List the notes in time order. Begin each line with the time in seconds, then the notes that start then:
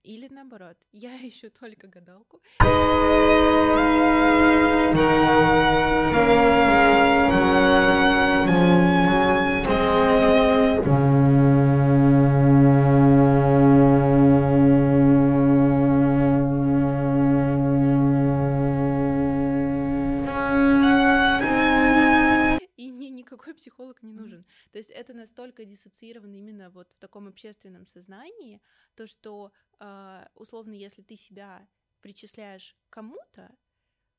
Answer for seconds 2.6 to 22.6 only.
2.60 G#3 D#4 B4 D#5
3.76 F5
4.93 D#3 A#4 F#5
6.11 A#3 C#4 F5
6.68 G#3
7.30 F#3 F#5
8.46 F3 G#4 G#5
9.07 F#3
9.63 G#3 C4
9.69 D#5
10.81 C#3 C#4 F5
20.24 C#4
20.82 F#5
21.40 C4 D#4 G#5